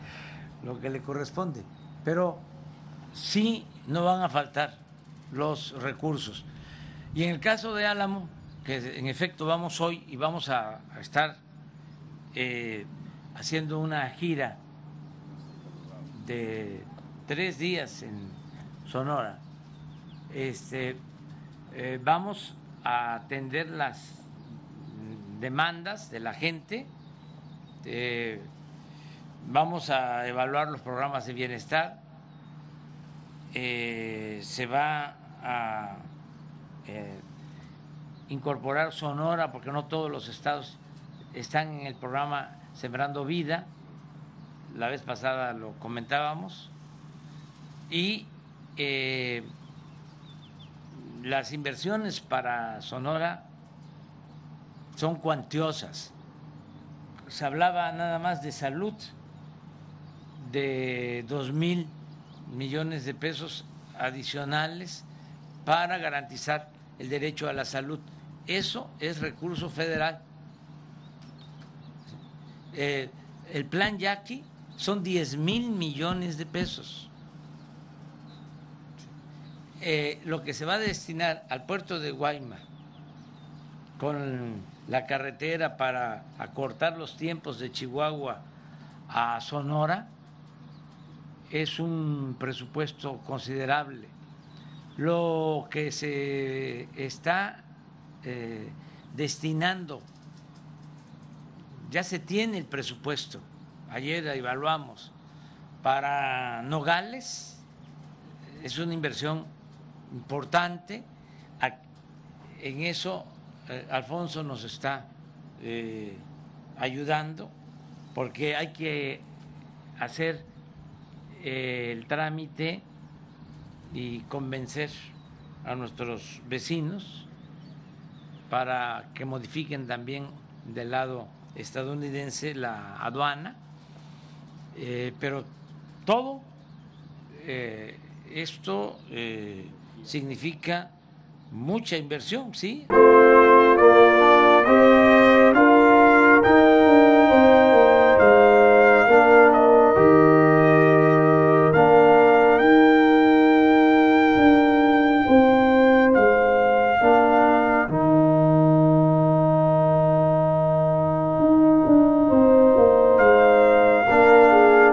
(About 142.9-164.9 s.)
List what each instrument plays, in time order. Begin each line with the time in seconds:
142.90 tuba A3, trombone C4, horn F4, trumpet C5
143.76 trombone A#3, tuba A#3, trumpet D5
144.18 trombone D4
144.64 tuba C4, trombone G4, horn C5, trumpet D#5
145.52 tuba D4, trombone F4, horn A#4, trumpet F5
146.42 trombone D#4, tuba D#4, trumpet G5
146.86 tuba D4
147.28 tuba C4, horn C5
147.72 tuba A#3
148.19 tuba G#3, trumpet F5
149.05 tuba A#3, trombone D4, horn A#4
149.52 trumpet D#5
149.95 tuba D#3, trombone G4
151.72 tuba A#3, trombone D4, trumpet F5
152.58 tuba D#4, trombone D#4, trumpet G5
154.36 tuba D4
155.25 tuba C4, horn C5
156.13 tuba G#3, trumpet F5
157.00 tuba A#3, trombone D4, horn A#4
157.88 tuba D#3, trombone D#4, trumpet G5
161.39 tuba D#4
161.86 tuba D4
162.28 tuba C4, horn C5
162.76 tuba A#3
163.17 tuba G#3, trumpet F5
164.06 tuba A#3, trombone D4, horn A#4
164.50 horn G#4